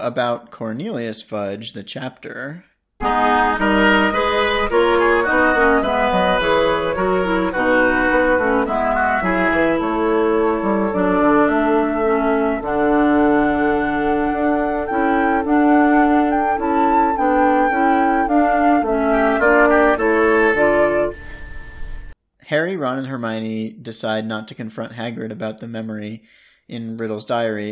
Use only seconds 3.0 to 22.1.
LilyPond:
<<
  \new Staff \with { instrumentName = "flute" } { \time 4/4 \tempo 4 = 106 gis'4 dis''2 cis''4 | dis''4 e''8 dis''8 cis''2 | b'2 e''2 | cis''2 d''4 e''4~ |
e''4 fis''2.~ | fis''4 g''4 fis''4. g''8 | a''4 g''2 f''4 | e''4 d''4 cis''4 d''4 | }
  \new Staff \with { instrumentName = "oboe" } { \time 4/4 dis'4 ais'4 b'4 ais'8 gis'8 | fis'4 b'2 ais'4 | fis'2 e'8 fis'8 gis'4 | a'1~ |
a'1~ | a'1~ | a'1~ | a'8 g'8 f'8 g'8 a'2 | }
  \new Staff \with { instrumentName = "clarinet" } { \time 4/4 b4 dis'4 gis'4 f'4 | dis'8 cis'8 b4 gis'4 fis'8 e'8 | dis'4. cis'8 b4 e'4~ | e'2 d'2 |
cis'4 d'2.~ | d'4 e'4 d'2 | e'4 d'4 e'4 d'4 | cis'4 d'4 e'4 f'4 | }
  \new Staff \with { instrumentName = "bassoon" } { \time 4/4 gis4 g4 gis4 ais4 | b8 ais8 gis8 fis8 e4 fis4 | b,4 b8 a8 gis4 fis8 e8 | a4. g8 fis8 d8 a4~ |
a4 d2. | d'4 cis'4 d'2 | cis'4 b4 cis'4 d'4 | a4 ais4 a4 d4 | }
>>